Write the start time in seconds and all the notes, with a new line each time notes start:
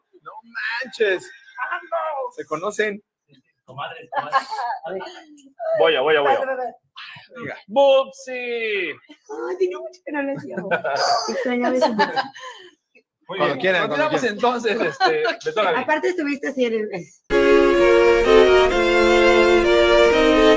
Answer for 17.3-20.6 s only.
17.30 C#4 F4 G#4 C#5
17.78 A#3 A#4
18.23 C4 F#4 A4 D#5
18.45 A#3 A#4
18.70 A3 F4 C5 F5
19.63 A#3 A#4 D5
20.11 C4 D#4 D#5
20.35 A4